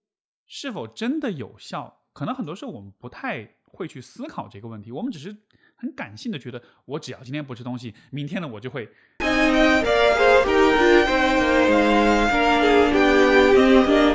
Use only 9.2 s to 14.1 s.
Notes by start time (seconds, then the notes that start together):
9.20 C4 D#4 D#5 G#5
9.53 G5
9.81 A#3 A#4 D5 F5
10.14 G#4 C5
10.42 D#4 G4 A#4 G5
10.76 D4 F4
11.05 C4 D#4 C5
11.38 A#3
11.67 G#3 F5
12.29 A#3 D4 A#4
12.61 G#4
12.91 B3 G4 G5
13.54 C4 D#5
13.85 A#3 D4